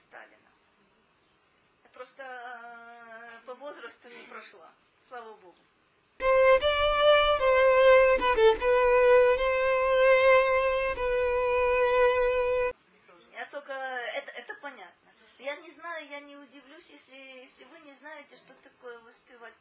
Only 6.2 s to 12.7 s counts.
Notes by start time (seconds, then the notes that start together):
6.20 C5
6.61 D5
7.39 C5
8.19 B4
8.35 A4
8.60 B4
9.37 C5
10.96 B4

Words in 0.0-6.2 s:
Сталина. Я просто э, по возрасту не прошла, слава богу.